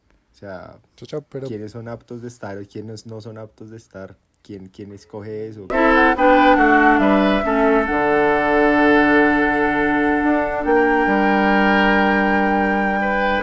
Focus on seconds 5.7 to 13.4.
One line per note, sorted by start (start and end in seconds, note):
5.70 6.14 C4
5.70 6.15 E4
5.70 6.15 A4
5.70 5.91 E5
5.94 6.15 F#5
6.15 6.56 B3
6.15 7.42 D4
6.15 6.56 B4
6.15 6.56 G5
6.56 6.98 A3
6.56 6.99 F#4
6.56 6.98 F#5
6.98 7.41 G3
6.98 7.44 B4
6.98 7.84 E5
7.42 7.88 A3
7.42 7.84 C#4
7.42 10.74 A4
7.84 10.23 D3
7.84 13.42 D4
7.84 10.63 F#5
10.23 10.65 D4
10.63 11.06 A#3
10.63 13.42 G5
10.74 12.99 A#4
11.06 13.42 G3
13.01 13.42 B4